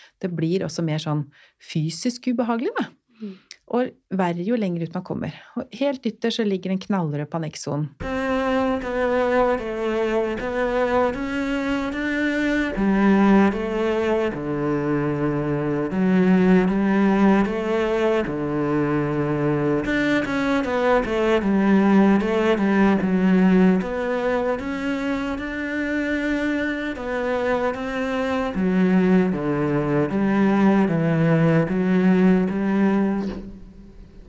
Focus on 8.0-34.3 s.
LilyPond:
\new Staff \with { instrumentName = "cello" } { \time 4/4 \tempo 4 = 76 c'4 b4 a4 b4 | cis'4 d'4 g4 a4 | d2 fis4 g4 | a4 d2 d'8 cis'8 |
b8 a8 g4 a8 g8 fis4 | b4 cis'4 d'2 | b4 c'4 fis4 d4 | g4 e4 fis4 g4 | }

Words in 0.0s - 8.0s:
Det blir også mer sånn fysisk ubehagelig, da. Mm. Og verre jo lenger ut man kommer. Og helt ytterst så ligger en knallrød panikksonen.